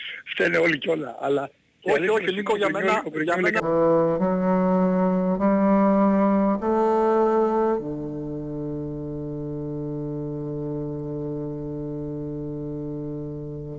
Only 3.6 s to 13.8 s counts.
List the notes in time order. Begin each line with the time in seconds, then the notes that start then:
3.60 E3
4.18 F#3
5.38 G3
6.60 A3
7.78 D3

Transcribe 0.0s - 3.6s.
Φταίνε όλοι κιόλα. Αλλά... η Όχι, αλήθεια όχι, είναι Νίκο, ότι για ο μένα, Μπρινιόλι- ο για Μπρινιόλι μένα,